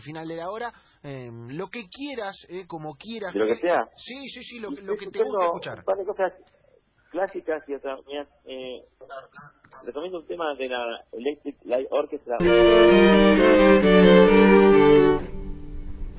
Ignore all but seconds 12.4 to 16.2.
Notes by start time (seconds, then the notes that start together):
12.40 F4 A#4 D5
12.47 A#3
12.65 A3
12.90 G3 D#5
13.11 D#4 D5
13.36 A3 F#4 C5
13.57 G3 G4
13.80 F#3 D4 A4 D5
14.03 C5
14.26 G3 A#4
14.49 G4
14.72 D3 A4
14.96 F#4